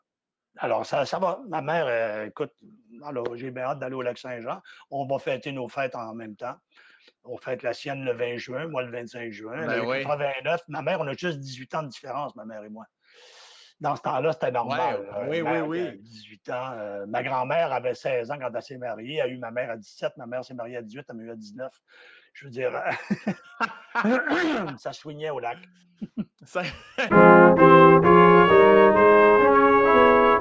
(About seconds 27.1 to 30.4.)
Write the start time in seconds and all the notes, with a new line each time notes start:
27.10 F3 G#3 C4 F4
27.55 E3 C4 G4 C5
28.01 F3 F4 G#4 C#5
28.46 G3 D#4 A#4
28.91 G#3 G#4 C5
29.38 C#4
29.52 C#5
29.84 E4
29.93 B3